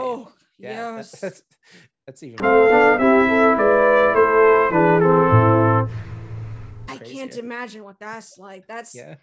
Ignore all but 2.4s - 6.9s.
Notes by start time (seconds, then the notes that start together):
2.40 A3 C4 A4 F5
2.70 B3 D4
2.98 C4 E4 G4 E5
3.28 A4
3.56 G#3 B4 D5
4.14 A3 A4 C5
4.70 E3 D4 G#4 B4
5.00 C4 A4
5.29 A2 E4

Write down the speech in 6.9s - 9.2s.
i Crazier. can't imagine what that's like that's Yeah,